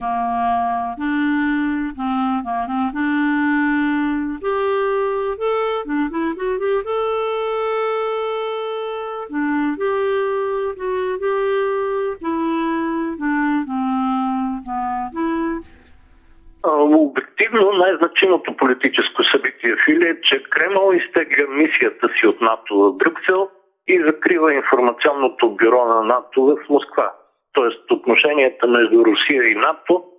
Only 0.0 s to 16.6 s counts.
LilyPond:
\new Staff \with { instrumentName = "clarinet" } { \time 4/4 \tempo 4 = 123 ais2 d'2 | c'4 ais8 c'8 d'2~ | d'4 g'2 a'4 | d'8 e'8 fis'8 g'8 a'2~ |
a'2. d'4 | g'2 fis'4 g'4~ | g'4 e'2 d'4 | c'2 b4 e'4 | }